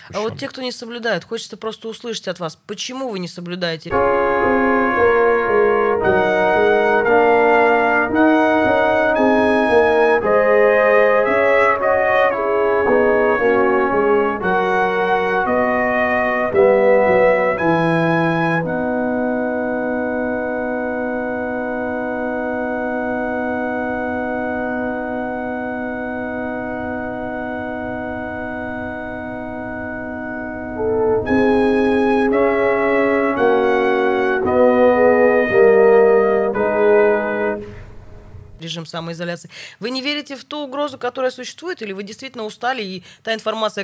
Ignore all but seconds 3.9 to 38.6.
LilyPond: <<
  \new Staff \with { instrumentName = "trumpet" } { \time 4/4 \tempo 4 = 57 cis''2 fis''4 f''4 | fis''4 gis''4 dis''4 e''8 dis''8 | cis''2 fis''4 dis''4 | e''4 gis''4 fis''2~ |
fis''1~ | fis''1~ | fis''2 gis''4 e''4 | fis''4 dis''2 b'4 | }
  \new Staff \with { instrumentName = "horn" } { \time 4/4 gis'4 ais'2.~ | ais'4 gis'8 ais'8 c''4 cis''4 | gis'4 fis'8 gis'8 ais'4 b'4~ | b'1~ |
b'1~ | b'1~ | b'4. a'8 gis'2 | fis'4. gis'8 ais'4 gis'4 | }
  \new Staff \with { instrumentName = "trombone" } { \time 4/4 f'2 dis'4 d'4 | dis'2 gis'4. fis'8 | e'8 dis'8 cis'4 fis'2 | b4 e'4 dis'2~ |
dis'1~ | dis'1~ | dis'2. cis'4~ | cis'4 b4 ais4 dis'4 | }
  \new Staff \with { instrumentName = "tuba" } { \time 4/4 cis'8 c'8 ais8 gis8 fis8 gis8 ais4 | dis'8 cis'8 c'8 ais8 gis4 cis'4~ | cis'8 b8 ais8 gis8 fis4 b4 | g8 fis8 e4 b2~ |
b1~ | b1~ | b2 c'4 cis'4 | ais4 b4 g4 gis4 | }
>>